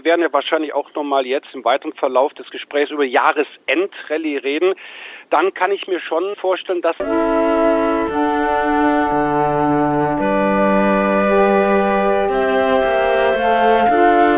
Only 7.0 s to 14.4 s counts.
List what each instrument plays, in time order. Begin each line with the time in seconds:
7.00 cello C#4, saxophone E4, clarinet A4, flute E5
8.09 cello D4, saxophone D4, flute F#5
9.11 cello D3
10.19 cello G3, clarinet B4, flute D5
11.25 saxophone G4
12.29 cello C4, clarinet C5, flute E5
12.83 cello A#3
13.33 cello A3, saxophone A4, flute F5
13.88 cello D4, saxophone F4, clarinet A4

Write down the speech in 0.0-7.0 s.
werden ja wahrscheinlich auch nochmal jetzt im weiteren Verlauf des Gesprächs über Jahresendrallye reden, dann kann ich mir schon vorstellen, dass